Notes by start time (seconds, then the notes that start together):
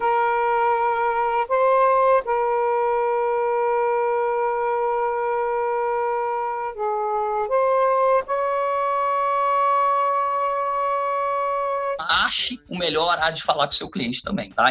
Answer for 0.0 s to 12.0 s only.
0.00 A#4
1.48 C5
2.24 A#4
6.75 G#4
7.48 C5
8.26 C#5